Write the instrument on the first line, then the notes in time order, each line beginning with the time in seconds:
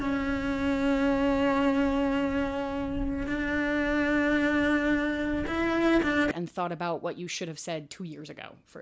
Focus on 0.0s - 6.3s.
cello
0.00 C#4
3.27 D4
5.47 E4
6.02 D4